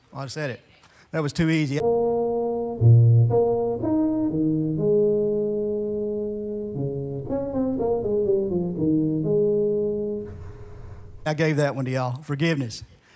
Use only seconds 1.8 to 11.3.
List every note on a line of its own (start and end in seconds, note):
1.80 2.79 A#3
2.80 3.29 A#2
3.29 3.79 A#3
3.82 4.29 D#4
4.29 4.77 D#3
4.77 6.75 G#3
6.75 7.24 C#3
7.29 7.53 C#4
7.53 7.78 C4
7.79 8.03 A#3
8.03 8.25 G#3
8.25 8.49 G3
8.49 8.74 F3
8.77 9.23 D#3
9.23 10.22 G#3